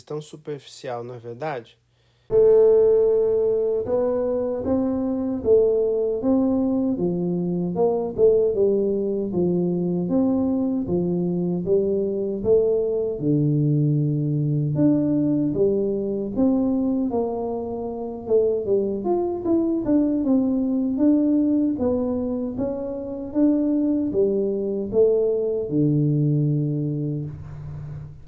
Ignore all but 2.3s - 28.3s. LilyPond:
\new Staff \with { instrumentName = "tuba" } { \time 4/4 \tempo 4 = 77 a2 b4 c'4 | a4 c'4 f4 ais8 a8 | g4 f4 c'4 f4 | g4 a4 d2 |
d'4 g4 c'4 ais4~ | ais8 a8 g8 f'8 e'8 d'8 c'4 | d'4 b4 cis'4 d'4 | g4 a4 d2 | }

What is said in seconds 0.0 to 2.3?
tão superficial, não é verdade?